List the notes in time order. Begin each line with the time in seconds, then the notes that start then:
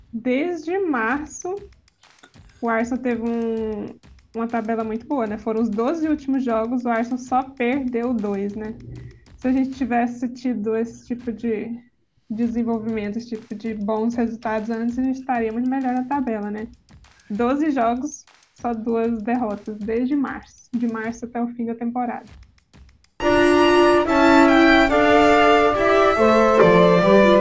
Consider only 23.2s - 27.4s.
23.20 D4 F4 D5 A#5
24.04 C#4 E4 E5 A5
24.48 G5
24.88 D4 A4 D5 F5
25.74 E4 G4 E5
26.15 A3 A4 C5
26.59 F3 D5
27.00 G3 G4 B4
27.23 F4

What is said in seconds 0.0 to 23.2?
Desde março, o Arsenal teve um, uma tabela muito boa, né? Foram os 12 últimos jogos, o Arsenal só perdeu dois, né? Se a gente tivesse tido esse tipo de desenvolvimento, esse tipo de bons resultados antes, a gente estaria muito melhor na tabela, né? 12 jogos, só duas derrotas desde março, de março até o fim da temporada.